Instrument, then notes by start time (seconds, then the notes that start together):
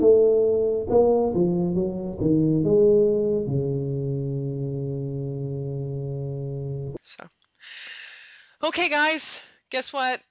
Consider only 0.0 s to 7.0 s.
tuba
0.00 A3
0.89 A#3
1.34 F3
1.74 F#3
2.20 D#3
2.64 G#3
3.47 C#3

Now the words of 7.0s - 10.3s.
So okay, guys, guess what?